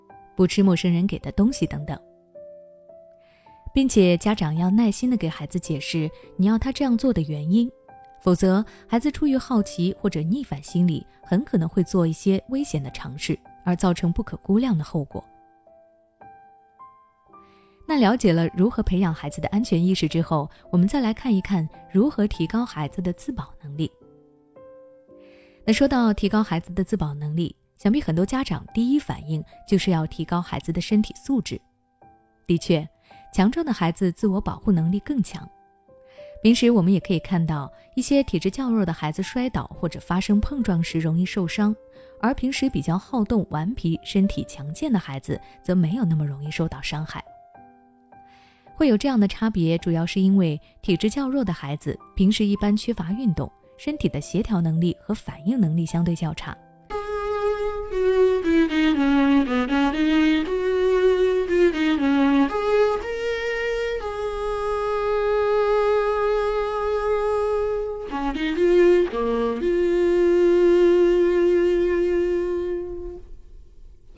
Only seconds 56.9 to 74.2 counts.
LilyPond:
\new Staff \with { instrumentName = "viola" } { \time 4/4 \tempo 4 = 118 gis'2 fis'4 e'8 dis'8 | cis'4 b8 cis'8 dis'4 fis'4~ | fis'4 f'8 dis'8 cis'4 gis'4 | ais'2 gis'2~ |
gis'1~ | gis'2 cis'8 dis'8 f'4 | ais4 f'2.~ | f'1 | }